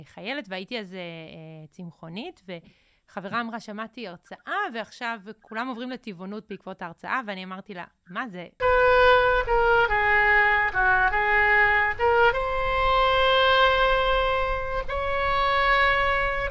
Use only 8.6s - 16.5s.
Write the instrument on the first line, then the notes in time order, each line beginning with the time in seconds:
oboe
8.60 B4
9.47 A#4
9.88 G#4
10.73 F#4
11.10 G#4
11.99 A#4
12.33 C5
14.88 C#5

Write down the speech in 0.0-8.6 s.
חיילת והייתי אז צמחונית, וחברה אמרה, שמעתי הרצאה, ועכשיו כולם עוברים לטבעונות בעקבות ההרצאה, ואני אמרתי לה, מה זה,